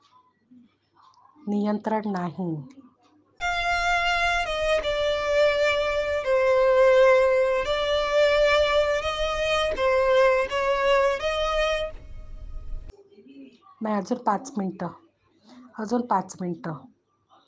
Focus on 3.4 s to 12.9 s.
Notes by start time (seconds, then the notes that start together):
3.40 F5
4.45 D#5
4.83 D5
6.24 C5
7.64 D5
9.01 D#5
9.76 C5
10.49 C#5
11.19 D#5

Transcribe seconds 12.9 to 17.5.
नाही अजून पाच मिनटं अजून पाच मिनटं.